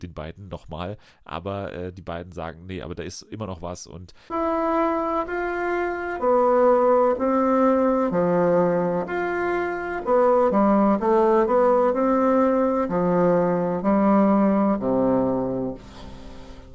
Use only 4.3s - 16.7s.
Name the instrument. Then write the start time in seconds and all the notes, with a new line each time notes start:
bassoon
4.30 E4
5.27 F4
6.19 B3
7.18 C4
8.11 F3
9.06 F4
10.05 B3
10.50 G3
10.99 A3
11.46 B3
11.93 C4
12.88 F3
13.82 G3
14.79 C3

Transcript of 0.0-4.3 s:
den beiden nochmal. Aber äh, die beiden sagen, nee, aber da ist immer noch was und